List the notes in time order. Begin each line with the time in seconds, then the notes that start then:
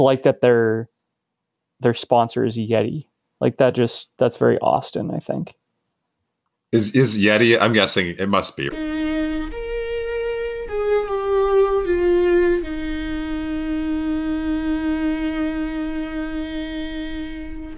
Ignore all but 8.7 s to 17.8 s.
8.71 D#4
9.51 A#4
10.68 G#4
11.07 G4
11.85 F4
12.63 D#4